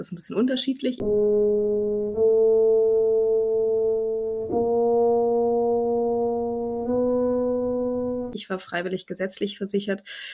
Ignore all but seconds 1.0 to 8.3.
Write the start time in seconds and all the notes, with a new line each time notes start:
1.00 G#3
2.14 A3
4.51 A#3
6.86 B3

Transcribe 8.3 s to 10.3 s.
Ich war freiwillig gesetzlich versichert.